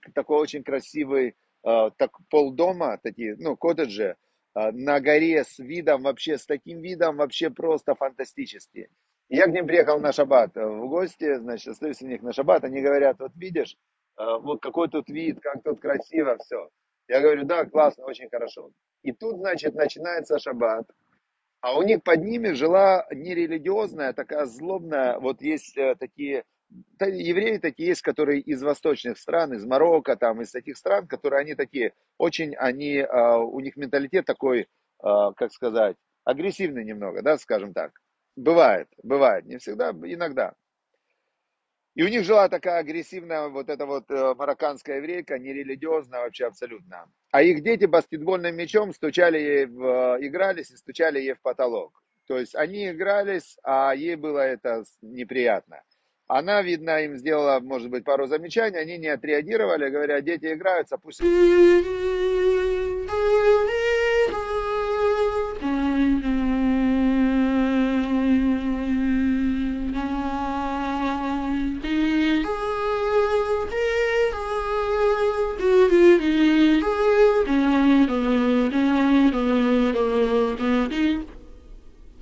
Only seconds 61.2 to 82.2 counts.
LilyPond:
\new Staff \with { instrumentName = "viola" } { \time 4/4 \tempo 4 = 96 f'4 fis'2 gis'4 | ais'4 gis'2 cis'4 | c'1~ | c'2 cis'2~ |
cis'4 dis'4 gis'2 | ais'4 gis'2 fis'8 f'8 | dis'4 gis'4 cis'4 b4 | cis'4 b4 ais4 b8 dis'8 | }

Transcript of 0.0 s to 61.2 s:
такой очень красивый э, так, полдома, такие, ну, коттеджи, э, на горе с видом, вообще с таким видом, вообще просто фантастический. Я к ним приехал на шаббат в гости, значит, остаюсь у них на шаббат, они говорят, вот видишь, вот какой тут вид, как тут красиво все. Я говорю, да, классно, очень хорошо. И тут, значит, начинается шаббат. А у них под ними жила нерелигиозная, такая злобная, вот есть э, такие, евреи такие есть, которые из восточных стран, из Марокко, там, из таких стран, которые они такие, очень они, у них менталитет такой, как сказать, агрессивный немного, да, скажем так. Бывает, бывает, не всегда, иногда. И у них жила такая агрессивная вот эта вот э, марокканская еврейка, нерелигиозная вообще абсолютно. А их дети баскетбольным мячом стучали ей, в, э, игрались и стучали ей в потолок. То есть они игрались, а ей было это неприятно. Она, видно, им сделала, может быть, пару замечаний, они не отреагировали, говорят, дети играются, пусть